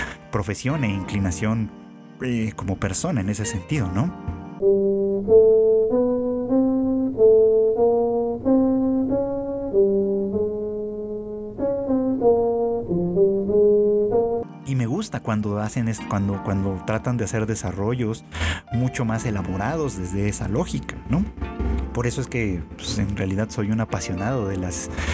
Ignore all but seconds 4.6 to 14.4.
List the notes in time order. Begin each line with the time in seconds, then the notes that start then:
4.60 G3
5.27 A3
5.90 B3
6.49 C4
7.17 A3
7.76 A#3
8.44 C4
9.09 C#4
9.72 G3
10.31 G#3
11.59 C#4
11.87 C4
12.20 A#3
12.89 F3
13.14 G3
13.47 G#3
14.11 A#3